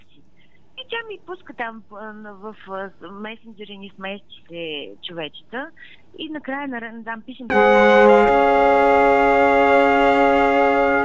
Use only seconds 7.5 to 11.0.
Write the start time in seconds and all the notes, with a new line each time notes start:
7.50 G#3 G#4 C5 F#5
8.08 F5
8.23 C#4 C#5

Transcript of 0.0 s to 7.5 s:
си? И тя ми пуска там в месенджери ни смести се човечета. И накрая, на, там пишем